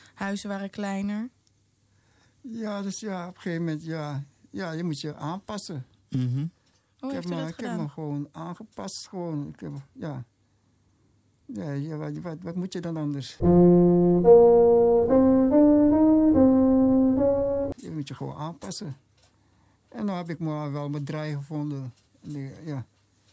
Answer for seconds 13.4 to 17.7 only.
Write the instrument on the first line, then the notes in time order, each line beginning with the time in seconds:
tuba
13.42 F3
14.23 A#3
15.08 C4
15.50 D4
15.91 D#4
16.34 C4
17.16 C#4